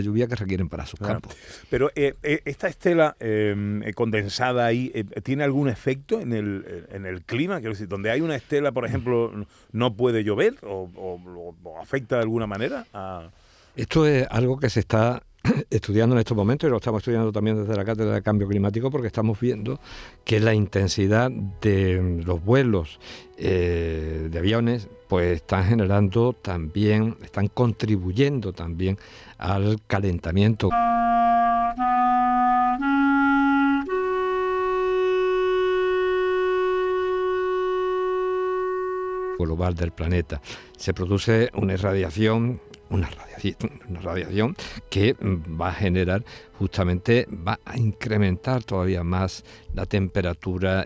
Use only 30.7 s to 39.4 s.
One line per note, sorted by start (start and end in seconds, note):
30.70 31.73 A#3
31.77 32.78 B3
32.78 33.83 C#4
33.86 39.38 F#4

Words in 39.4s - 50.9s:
global del planeta. Se produce una irradiación una radiación, una radiación que mm, va a generar justamente, va a incrementar todavía más la temperatura